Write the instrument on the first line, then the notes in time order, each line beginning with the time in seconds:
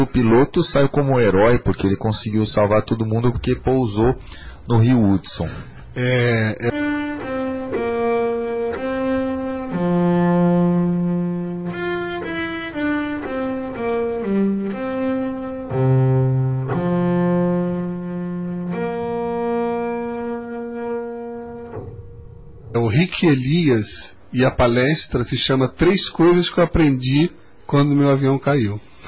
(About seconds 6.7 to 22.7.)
double bass
6.70 D4
7.22 C4
7.75 A#3
8.75 C4
9.72 F3
11.72 F4
12.23 E4
12.73 D4
13.25 C4
13.75 A#3
14.23 G3
14.72 C4
15.70 C3
16.73 F3
18.73 A#3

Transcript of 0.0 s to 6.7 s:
o piloto saiu como herói porque ele conseguiu salvar todo mundo porque pousou no Rio Hudson. É,